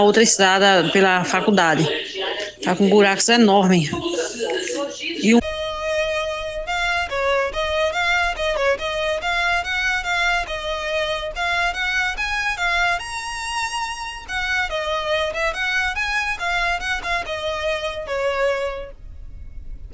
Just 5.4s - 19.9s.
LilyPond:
\new Staff \with { instrumentName = "violin" } { \time 4/4 \tempo 4 = 142 dis''2. f''4 | cis''4 dis''4 f''4 dis''8 cis''8 | dis''4 f''4 fis''4 f''4 | dis''2 f''4 fis''4 |
gis''4 f''4 ais''2~ | ais''4 fis''4 dis''4. e''8 | fis''4 gis''4 f''4 fis''8 f''8 | dis''2 cis''2 | }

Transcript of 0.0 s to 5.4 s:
outra estrada pela faculdade. Tá com buracos enormes. E o